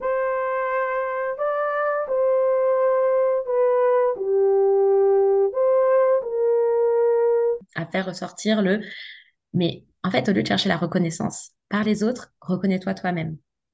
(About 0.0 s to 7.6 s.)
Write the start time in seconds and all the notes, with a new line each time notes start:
0.00 C5
1.38 D5
2.08 C5
3.45 B4
4.16 G4
5.52 C5
6.22 A#4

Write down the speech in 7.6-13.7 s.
à faire ressortir le Mais en fait, au lieu de chercher la reconnaissance par les autres, reconnais-toi toi-même.